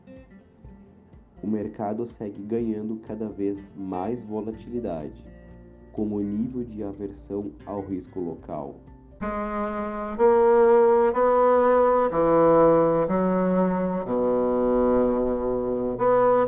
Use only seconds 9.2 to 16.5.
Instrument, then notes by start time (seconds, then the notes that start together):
bassoon
9.20 G#3
10.17 A#3
11.13 B3
12.10 E3
13.08 F#3
14.04 B2
15.97 B3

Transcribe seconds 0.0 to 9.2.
O mercado segue ganhando cada vez mais volatilidade, como nível de aversão ao risco local,